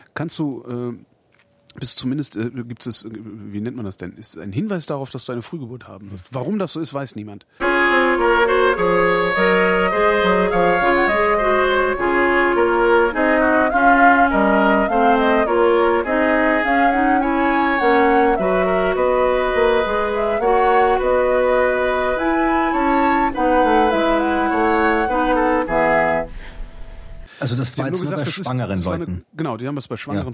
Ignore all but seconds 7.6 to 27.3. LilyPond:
<<
  \new Staff \with { instrumentName = "flute" } { \time 4/4 \tempo 4 = 103 cis''2. dis''4~ | dis''4 f''8. fis''16 dis''4 cis''4~ | cis''4. dis''4 f''4 dis''8~ | dis''8 f''8 dis''8 cis''4 dis''4 f''8 |
fis''8 gis''4 fis''4 e''4 dis''8~ | dis''4. e''8 fis''4 dis''4~ | dis''4 gis''4 a''4 fis''4 | e''8 fis''2~ fis''8 e''4 | }
  \new Staff \with { instrumentName = "oboe" } { \time 4/4 gis'4 ais'8 c''8 cis''2 | c''4 cis''4. c''4 gis'8~ | gis'8 ais'4 gis'8 fis'8 f'4 ais'8~ | ais'8 c''4 ais'4 gis'4.~ |
gis'8 cis''2 b'8 ais'8 b'8~ | b'2 cis''4 b'4~ | b'2 cis''4 b'4~ | b'4 cis''4 b'8 a'8 gis'4 | }
  \new Staff \with { instrumentName = "clarinet" } { \time 4/4 f'4. fis'8 gis'4 ais'4 | gis'4. f'8 gis'8 fis'4 f'8~ | f'4. dis'4 cis'4.~ | cis'8 c'4 f'4 dis'4 cis'8 |
dis'8 e'4 cis'4 fis'4.~ | fis'4 gis'4 fis'2~ | fis'4 e'2 dis'4 | e'2 dis'4 b4 | }
  \new Staff \with { instrumentName = "bassoon" } { \time 4/4 cis'8 c'8 ais4 f4 fis4 | gis8 fis8 f8 cis8 gis4. cis8~ | cis8 ais4 c'4 cis'4 g8~ | g8 a4 ais4 c'4 cis'8~ |
cis'4. ais4 fis4 b8~ | b8 ais8 gis4 ais4 b4~ | b4 e'4 cis'4 b8 a8 | gis4 a4 b4 e4 | }
>>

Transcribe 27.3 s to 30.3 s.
Also das war jetzt nur gesagt, bei schwangeren ist, Leuten. Eine, genau, die haben das bei schwangeren ja.